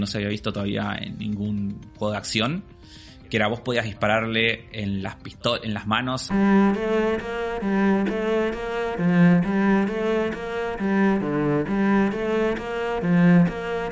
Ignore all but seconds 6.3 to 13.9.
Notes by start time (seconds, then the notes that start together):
6.30 G3
6.75 A3
7.20 A#3
7.61 G3
8.09 A3
8.53 A#3
8.97 F3
9.44 G3
9.87 A3
10.33 A#3
10.79 G3
11.21 D3
11.67 G3
12.11 A3
12.57 A#3
13.02 F3
13.48 A#3